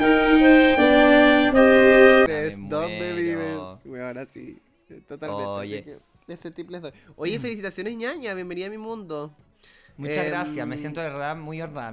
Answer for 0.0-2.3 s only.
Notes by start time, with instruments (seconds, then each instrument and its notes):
0.00 tuba D#4, viola D#4, clarinet A#4, trumpet G5
0.40 clarinet C5
0.77 tuba B3, viola D4, clarinet D5
1.51 tuba C4, viola G4, clarinet C5, trumpet D#5